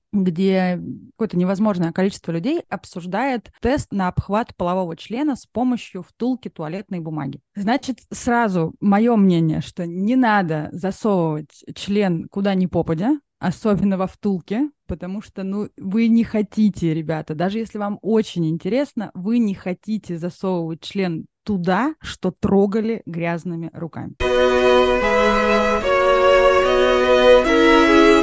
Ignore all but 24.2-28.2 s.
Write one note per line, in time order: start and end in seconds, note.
24.20 25.00 B3
24.20 24.99 F#4
24.20 25.80 B4
24.20 25.01 D#5
25.00 25.81 G#3
25.00 25.82 G#4
25.00 25.83 E5
25.80 26.62 A#3
25.80 27.44 F#4
25.80 27.02 C#5
25.80 26.64 C#5
26.63 27.44 B3
26.63 27.44 D#5
27.04 27.44 B4
27.44 28.23 C#4
27.44 28.23 E4
27.44 27.87 A#4
27.44 28.23 E5
27.87 28.23 G#4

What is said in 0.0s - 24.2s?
где какое-то невозможное количество людей обсуждает тест на обхват полового члена с помощью втулки туалетной бумаги. Значит, сразу мое мнение, что не надо засовывать член куда ни попадя, особенно во втулке, потому что, ну, вы не хотите, ребята, даже если вам очень интересно, вы не хотите засовывать член туда, что трогали грязными руками.